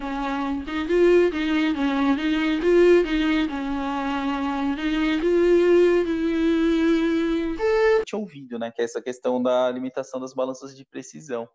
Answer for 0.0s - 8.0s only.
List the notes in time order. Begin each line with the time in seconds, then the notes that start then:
0.00 C#4
0.67 D#4
0.88 F4
1.32 D#4
1.75 C#4
2.16 D#4
2.62 F4
3.04 D#4
3.48 C#4
4.77 D#4
5.21 F4
6.05 E4
7.58 A4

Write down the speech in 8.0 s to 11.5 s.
tinha ouvido, né? Que é essa questão da limitação das balanças de precisão.